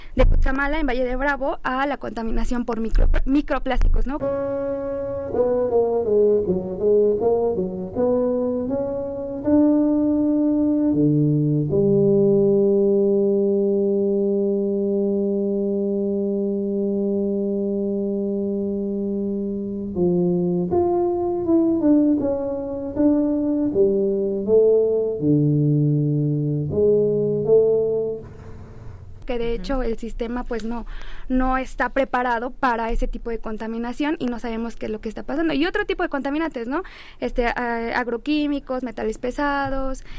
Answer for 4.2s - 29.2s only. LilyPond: \new Staff \with { instrumentName = "tuba" } { \time 4/4 \tempo 4 = 80 cis'4. b8 ais8 gis8 fis8 gis8 | ais8 fis8 b4 cis'4 d'4~ | d'4 d4 g2~ | g1~ |
g1~ | g4 f4 f'4 e'8 d'8 | cis'4 d'4 g4 a4 | d2 gis4 a4 | }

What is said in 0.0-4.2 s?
de en Valle de Bravo, a la contaminación por micro, microplásticos, ¿no?